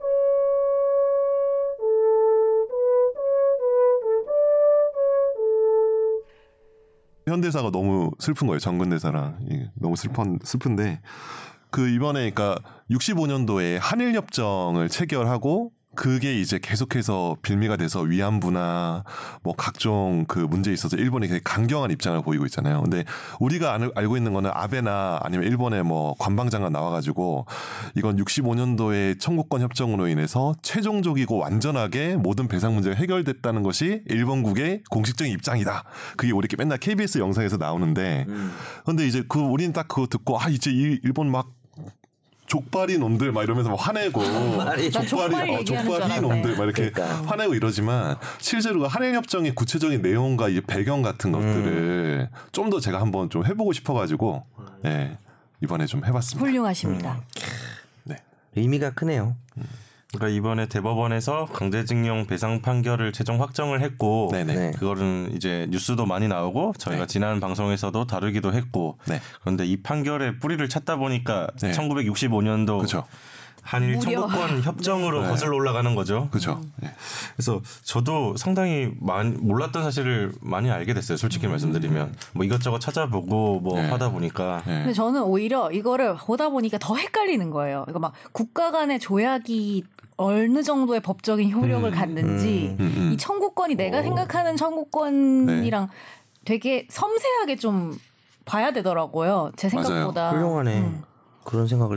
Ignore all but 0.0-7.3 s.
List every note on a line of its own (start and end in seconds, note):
0.00 1.78 C#5
1.78 2.68 A4
2.69 3.14 B4
3.15 3.59 C#5
3.59 4.01 B4
4.01 4.24 A4
4.26 4.93 D5
4.93 5.35 C#5
5.35 6.24 A4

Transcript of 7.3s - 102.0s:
현대사가 너무 슬픈 거예요. 정근대사랑 예, 너무 슬픈 슬픈데 그 이번에 그러니까 65년도에 한일 협정을 체결하고 그게 이제 계속해서 빌미가 돼서 위안부나 뭐 각종 그 문제에 있어서 일본이 되게 강경한 입장을 보이고 있잖아요. 근데 우리가 알- 알고 있는 거는 아베나 아니면 일본의 뭐 관방장관 나와가지고 이건 65년도에 청구권 협정으로 인해서 최종적이고 완전하게 모든 배상 문제가 해결됐다는 것이 일본국의 공식적인 입장이다. 그게 우리 이렇게 맨날 KBS 영상에서 나오는데 근데 이제 그 우리는 딱 그거 듣고 아 이제 이 일본 막 족발이 놈들 막 이러면서 막 화내고 족발이- 나 족발 어, 족발이. 놈들 막 이렇게 그러니까. 화내고 이러지만 실제로 그 한일 협정의 구체적인 내용과 이 배경 같은 것들을 좀더 제가 한번 좀 해보고 싶어가지고 예 이번에 좀 해봤습니다. 훌륭하십니다. 네. 의미가 크네요. 그러니까 이번에 대법원에서 강제징용 배상 판결을 최종 확정을 했고 네네. 네. 그거는 이제 뉴스도 많이 나오고 저희가 네. 지난 방송에서도 다루기도 했고 네. 그런데 이 판결의 뿌리를 찾다 보니까 네. 1965년도 그렇죠. 한일 무려. 청구권 협정으로 네. 거슬러 올라가는 거죠. 그렇죠. 네. 그래서 저도 상당히 많이 몰랐던 사실을 많이 알게 됐어요. 솔직히 말씀드리면 뭐 이것저것 찾아보고 뭐 네. 하다 보니까 네. 근데 저는 오히려 이거를 보다 보니까 더 헷갈리는 거예요. 이거 막 국가 간의 조약이 어느 정도의 법적인 효력을 갖는지 음, 음. 이 청구권이 내가 생각하는 청구권이랑 되게 섬세하게 좀 봐야 되더라고요. 제 맞아요. 생각보다 훌륭하네. 음. 그런 생각을